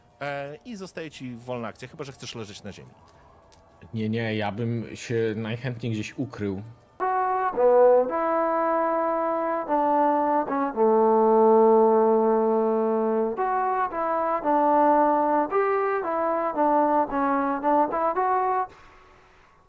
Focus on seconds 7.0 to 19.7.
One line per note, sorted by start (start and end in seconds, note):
7.00 7.53 F#4
7.55 8.08 B3
8.08 9.66 E4
9.66 10.46 D4
10.48 10.73 C#4
10.73 13.37 A3
13.37 13.90 F#4
13.91 14.43 E4
14.43 15.49 D4
15.51 16.03 G4
16.03 16.54 E4
16.54 17.07 D4
17.10 17.61 C#4
17.61 17.88 D4
17.91 18.15 E4
18.15 18.68 F#4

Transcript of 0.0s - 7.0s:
e, i zostaje ci wolna akcja, chyba że chcesz leżeć na ziemi. Nie, nie, ja bym się najchętniej gdzieś ukrył.